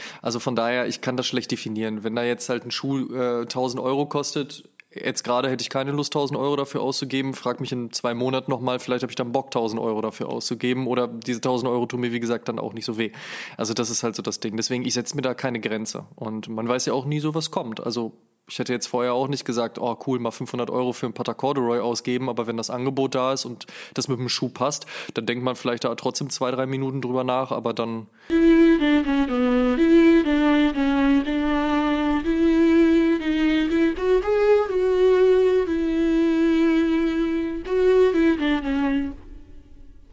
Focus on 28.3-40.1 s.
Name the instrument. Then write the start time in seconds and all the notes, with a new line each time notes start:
viola
28.30 E4
28.79 D4
29.04 C#4
29.28 B3
29.77 E4
30.24 D4
30.74 C#4
31.25 D4
32.24 E4
33.20 D#4
33.69 E4
33.97 F#4
34.22 G#4
34.68 F#4
35.66 E4
37.66 F#4
38.13 E4
38.38 D4
38.62 C#4